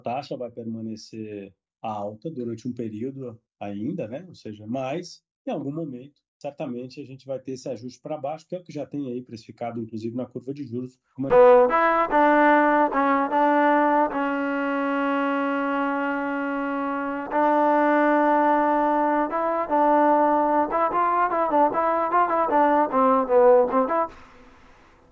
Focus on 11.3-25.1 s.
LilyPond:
\new Staff \with { instrumentName = "trombone" } { \time 4/4 \tempo 4 = 150 b4 e'4 d'2 | cis'4 d'2 cis'4~ | cis'1~ | cis'2. d'4~ |
d'1 | e'4 d'2~ d'8 e'8 | f'4 e'8 d'8 e'4 f'8 e'8 | d'4 c'4 b4 c'8 e'8 | }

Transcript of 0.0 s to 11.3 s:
taxa vai permanecer alta durante um período ainda, né? Ou seja, mas em algum momento certamente a gente vai ter esse ajuste para baixo, que é o que já tem aí precificado, inclusive na curva de juros, como a